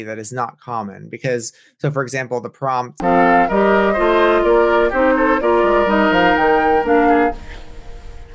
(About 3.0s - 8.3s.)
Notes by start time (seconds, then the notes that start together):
3.00 F3 C4 A4 F5
3.48 G3 G4 A#4 D#5
3.93 A3 F4 C5
4.43 A#3 A#4 D5
4.89 C4 D#4 G4 C5
5.16 A4
5.40 A#3 F4 A#4 D5
5.63 G#3
5.85 G3 D#4 D#5
6.10 F3 F5
6.36 D#3 G5
6.83 A#3 D4 F5
7.08 G#4